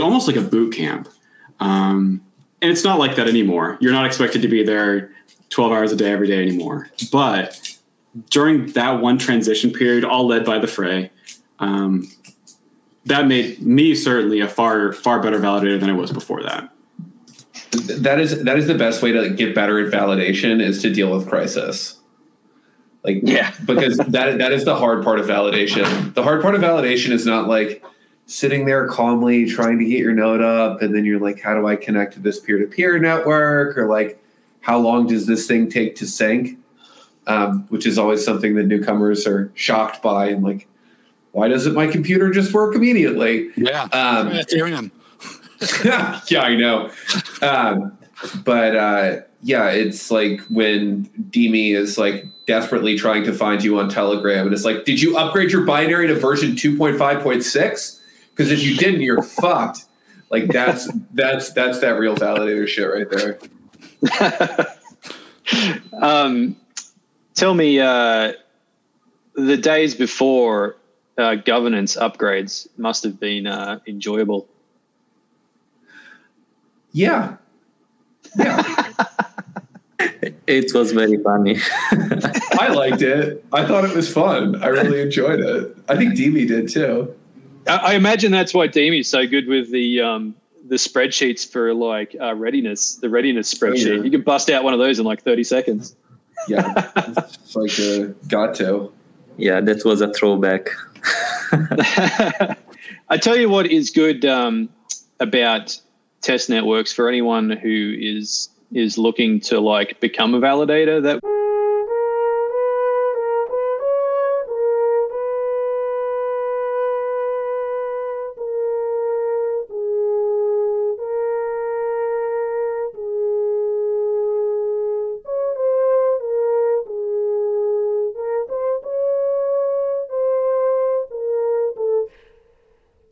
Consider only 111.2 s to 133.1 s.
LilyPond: \new Staff \with { instrumentName = "horn" } { \time 4/4 \tempo 4 = 92 gis'4 ais'4 b'4 ais'8 b'8 | cis''4 ais'4 b'2~ | b'2. ais'4~ | ais'4 gis'2 ais'4~ |
ais'2 gis'2~ | gis'4. cis''8 c''4 ais'4 | gis'2 ais'8 c''8 cis''4~ | cis''4 c''4. ais'4 a'8 | }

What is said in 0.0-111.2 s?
almost like a boot camp. Um, and it's not like that anymore. You're not expected to be there 12 hours a day every day anymore. But during that one transition period, all led by the fray, um, that made me certainly a far far better validator than I was before that. That is that is the best way to get better at validation is to deal with crisis. Like Yeah. because that that is the hard part of validation. The hard part of validation is not like sitting there calmly trying to get your node up and then you're like how do I connect to this peer-to-peer network or like how long does this thing take to sync? Um, which is always something that newcomers are shocked by and like why doesn't my computer just work immediately? Yeah. Um, Ethereum. yeah, I know. Um, but uh, yeah, it's like when Dimi is like desperately trying to find you on Telegram, and it's like, did you upgrade your binary to version two point five point six? Because if you didn't, you're fucked. Like that's that's that's that real validator shit right there. Um, tell me, uh, the days before uh, governance upgrades must have been uh, enjoyable. Yeah, yeah, It was very funny. I liked it. I thought it was fun. I really enjoyed it. I think Dimi did too. I, I imagine that's why Dimi's so good with the um, the spreadsheets for like uh, readiness, the readiness spreadsheet. yeah. You can bust out one of those in like thirty seconds. Yeah, it's like uh, got to. yeah, that was a throwback. I tell you what is good um, about test networks for anyone who is is looking to like become a validator that